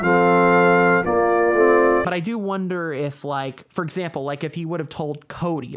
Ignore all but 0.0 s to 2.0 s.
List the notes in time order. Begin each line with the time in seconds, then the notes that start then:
0.00 F3 C4 A4 F5
1.03 A#3 F4 D5
1.54 A3 C4